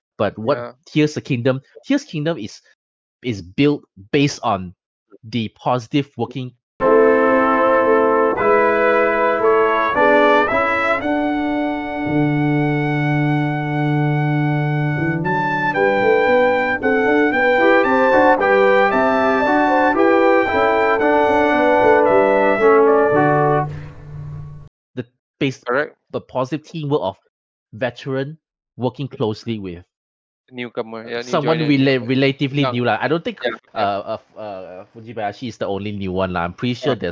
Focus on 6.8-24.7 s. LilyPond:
<<
  \new Staff \with { instrumentName = "trumpet" } { \time 4/4 \tempo 4 = 114 a'2. b'4~ | b'4 cis''4 d''4 e''4 | fis''1~ | fis''1 |
a''4 g''2 fis''4 | g''4 a''4 g''4 a''4~ | a''4 g''2 fis''4~ | fis''4 e''4. d''4. | }
  \new Staff \with { instrumentName = "horn" } { \time 4/4 e'2. b'4~ | b'4 a'4 gis'4 a'4~ | a'1~ | a'1~ |
a'4 b'2 a'4 | b'4 c''4 b'4 e''4 | d''8 c''8 b'4 a'2 | b'2 a'2 | }
  \new Staff \with { instrumentName = "trombone" } { \time 4/4 c'2. e'4~ | e'2 d'4 e'4 | d'1~ | d'1~ |
d'1~ | d'8 g'4 fis'8 g'2 | fis'4 g'4 e'4 d'4~ | d'2 cis'4 fis'4 | }
  \new Staff \with { instrumentName = "tuba" } { \time 4/4 a4 c'4 a4 gis4~ | gis4 a4 b4 cis'4 | d'2 d2~ | d2.~ d8 e8 |
fis4 g8 a8 b4 c'8 d'8 | b8 e'8 c'8 d'8 g4 c'4 | d'4 e'4 cis'4 d'8 cis'8 | b8 a8 g4 a4 d4 | }
>>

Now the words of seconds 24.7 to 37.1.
the based Correct. the positive teamwork of veteran working closely with newcomer. Yeah, someone rela- relatively new lah. I don't think yeah. uh, uh, uh, Fujibayashi is the only new one lah. I'm pretty sure yeah.